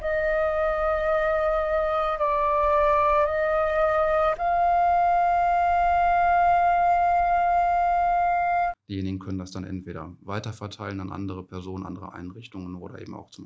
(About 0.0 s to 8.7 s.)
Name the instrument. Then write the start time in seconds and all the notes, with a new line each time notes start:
flute
0.00 D#5
2.18 D5
3.25 D#5
4.37 F5